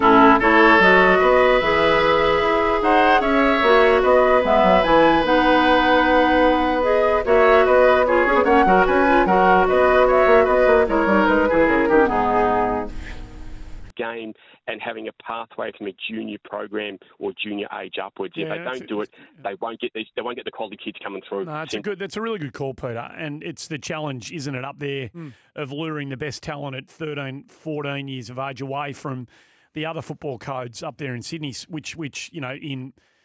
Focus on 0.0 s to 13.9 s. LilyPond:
<<
  \new Staff \with { instrumentName = "flute" } { \time 4/4 \tempo 4 = 149 a'4 cis''4 dis''2 | e''2. fis''4 | e''2 dis''4 e''4 | gis''4 fis''2.~ |
fis''4 dis''4 e''4 dis''4 | cis''4 fis''4 gis''4 fis''4 | dis''4 e''4 dis''4 cis''4 | b'4 ais'4 gis'2 | }
  \new Staff \with { instrumentName = "oboe" } { \time 4/4 e'4 a'2 b'4~ | b'2. c''4 | cis''2 b'2~ | b'1~ |
b'2 cis''4 b'4 | gis'4 cis''8 ais'8 b'4 ais'4 | b'4 cis''4 b'4 ais'4~ | ais'8 gis'4 g'8 dis'2 | }
  \new Staff \with { instrumentName = "clarinet" } { \time 4/4 cis'4 e'4 fis'2 | gis'1~ | gis'4 fis'2 b4 | e'4 dis'2.~ |
dis'4 gis'4 fis'2 | f'8 gis'8 cis'8 fis'4 f'8 fis'4~ | fis'2. e'8 dis'8~ | dis'8 e'4 dis'16 cis'16 b2 | }
  \new Staff \with { instrumentName = "bassoon" } { \time 4/4 a,4 a4 fis4 b4 | e2 e'4 dis'4 | cis'4 ais4 b4 gis8 fis8 | e4 b2.~ |
b2 ais4 b4~ | b8 cis'16 b16 ais8 fis8 cis'4 fis4 | b4. ais8 b8 ais8 gis8 g8 | gis8 e8 cis8 dis8 gis,2 | }
>>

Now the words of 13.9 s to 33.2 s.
game and having a pathway from a junior program or junior age upwards. Yeah, if they don't do it, they won't get these. They won't get the quality kids coming through. No, it's a good. That's a really good call, Peter. And it's the challenge, isn't it, up there Hmm. of luring the best talent at 13, 14 years of age away from the other football codes up there in Sydney, which, which you know, in